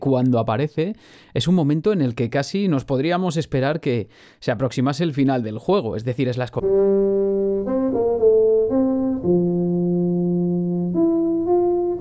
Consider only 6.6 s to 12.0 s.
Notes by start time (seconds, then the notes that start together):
6.60 G3
7.66 C4
7.93 A#3
8.18 A3
8.69 C4
9.23 F3
10.94 E4
11.46 F4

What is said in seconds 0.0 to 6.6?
cuando aparece es un momento en el que casi nos podríamos esperar que se aproximase el final del juego, es decir, es la,